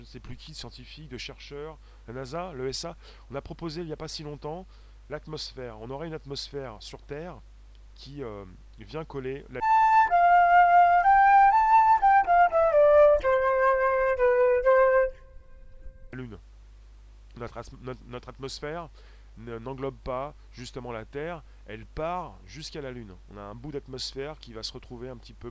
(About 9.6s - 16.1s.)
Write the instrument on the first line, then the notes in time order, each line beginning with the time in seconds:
flute
9.60 A5
10.09 F5
11.03 G5
11.51 A5
12.01 G5
12.26 F5
12.50 E5
12.72 D5
13.22 C5
14.17 B4
14.63 C5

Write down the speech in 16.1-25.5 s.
Lune. Notre, notre, atmosphère n'englobe pas justement la Terre, elle part jusqu'à la Lune. On a un bout d'atmosphère qui va se retrouver un petit peu